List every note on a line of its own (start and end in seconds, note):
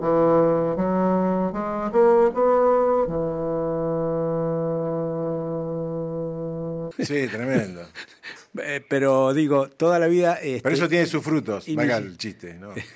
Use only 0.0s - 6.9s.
0.00 0.76 E3
0.76 1.52 F#3
1.52 1.91 G#3
1.92 2.30 A#3
2.34 3.07 B3
3.07 6.91 E3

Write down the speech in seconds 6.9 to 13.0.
Sí, tremendo. Eh, Pero digo, toda la vida... este, Pero eso tiene sus frutos, valga el chiste, ¿no?